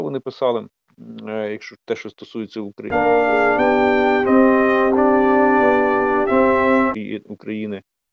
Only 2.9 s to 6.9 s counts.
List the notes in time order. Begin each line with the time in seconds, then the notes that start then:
2.90 A#3 D4 A#4 F5
3.27 G#4
3.56 B3 G4 G5
4.23 C4 D#5
4.94 D4 D5
5.60 B3
6.26 C4 E5